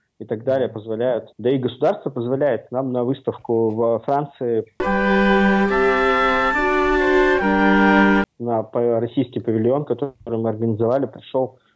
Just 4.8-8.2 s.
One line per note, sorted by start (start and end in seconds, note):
4.80 5.69 G3
4.80 6.54 G4
4.80 5.66 B4
4.80 5.69 G5
5.69 6.53 C4
5.69 6.54 E5
5.69 7.37 A5
6.53 7.39 D4
6.53 7.43 F#4
6.53 6.97 D5
6.99 7.41 C5
7.37 8.24 G3
7.37 8.24 D4
7.37 8.24 A#4
7.37 8.23 G5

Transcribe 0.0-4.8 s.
и так далее позволяют. Да и государство позволяет нам на выставку в Франции,